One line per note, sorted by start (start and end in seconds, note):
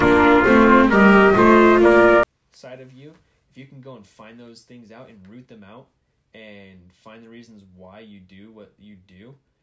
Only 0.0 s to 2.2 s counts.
0.00 0.43 A#3
0.00 0.45 D4
0.00 0.88 F4
0.00 0.44 A#4
0.45 0.89 A3
0.45 0.91 C4
0.45 0.90 C5
0.89 1.34 G3
0.89 1.34 G4
0.89 1.34 A#4
0.89 1.81 D#5
1.34 1.80 A3
1.34 2.23 F4
1.34 1.81 C5
1.80 2.23 A#3
1.80 2.23 A#4
1.80 2.23 D5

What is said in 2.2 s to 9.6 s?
side of you, if you can go and find those things out and root them out and find the reasons why you do what you do